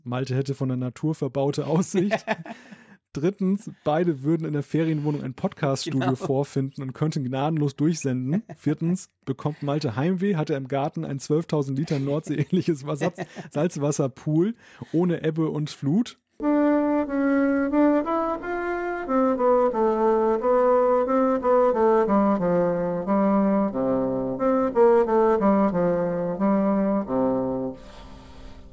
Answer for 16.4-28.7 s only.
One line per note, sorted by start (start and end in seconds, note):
16.40 17.06 D4
17.06 17.70 C#4
17.70 18.04 D4
18.04 18.37 E4
18.42 19.07 F4
19.07 19.36 C4
19.36 19.70 B3
19.72 20.39 A3
20.40 21.06 B3
21.06 21.39 C4
21.41 21.73 B3
21.73 22.06 A3
22.06 22.38 G3
22.38 23.05 F3
23.05 23.71 G3
23.71 24.37 C3
24.37 24.71 C4
24.74 25.05 A#3
25.05 25.38 A3
25.39 25.71 G3
25.71 26.38 F3
26.38 27.04 G3
27.06 27.72 C3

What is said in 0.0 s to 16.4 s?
Malte hätte von der Natur verbaute Aussicht. Drittens, beide würden in der Ferienwohnung ein Podcaststudio genau. vorfinden und könnten gnadenlos durchsenden. Viertens, bekommt Malte Heimweh, hat er im Garten ein 12.000 Liter Nordsee-ähnliches Salzwasserpool ohne Ebbe und Flut.